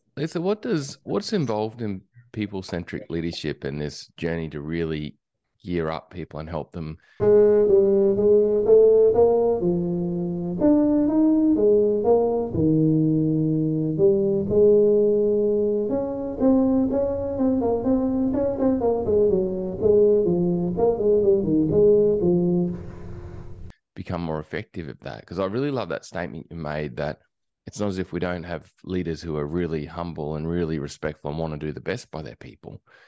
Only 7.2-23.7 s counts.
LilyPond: \new Staff \with { instrumentName = "tuba" } { \time 4/4 \tempo 4 = 124 gis4 g4 gis4 a4 | ais4 f2 d'4 | dis'4 gis4 ais4 dis4~ | dis2 g4 gis4~ |
gis2 cis'4 c'4 | cis'4 c'8 ais8 c'4 cis'8 c'8 | ais8 gis8 fis4 gis4 f4 | ais8 gis8 g8 dis8 gis4 f4 | }